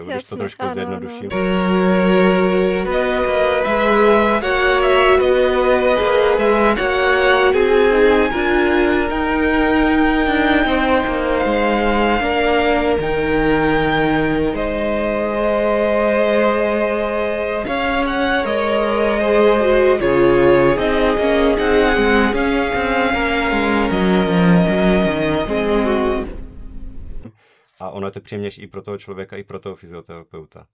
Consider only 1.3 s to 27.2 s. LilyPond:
<<
  \new Staff \with { instrumentName = "violin" } { \time 4/4 \tempo 4 = 77 cis''2 dis''4 e''4 | fis''8 e''8 dis''4. e''8 fis''4 | gis''2 g''2~ | g''4 f''2 g''4~ |
g''4 dis''2.~ | dis''4 f''8 fis''8 dis''2 | cis''4 dis''4 fis''4 f''4~ | f''4 dis''2. | }
  \new Staff \with { instrumentName = "violin" } { \time 4/4 ais'2 b'2 | cis''4 b'2 cis''4 | gis'4 ais'2. | c''2 ais'2~ |
ais'4 c''2.~ | c''4 cis''2 c''4 | gis'1 | ais'2. gis'8 fis'8 | }
  \new Staff \with { instrumentName = "viola" } { \time 4/4 fis'2. gis'4 | fis'2 gis'4 fis'4~ | fis'8 dis'8 f'4 dis'2~ | dis'2 d'4 dis'4~ |
dis'2 gis'2~ | gis'2 ais'4 gis'8 fis'8 | f'4 dis'8 cis'8 dis'8 c'8 cis'4~ | cis'2. c'4 | }
  \new Staff \with { instrumentName = "cello" } { \time 4/4 fis2 b8 ais8 gis4 | ais4 b4 ais8 gis8 ais4 | c'4 d'4 dis'4. d'8 | c'8 ais8 gis4 ais4 dis4~ |
dis4 gis2.~ | gis4 cis'4 gis2 | cis4 c'8 ais8 c'8 gis8 cis'8 c'8 | ais8 gis8 fis8 f8 fis8 dis8 gis4 | }
>>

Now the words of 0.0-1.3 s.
Jasně, když to trošku ano, zjednoduším.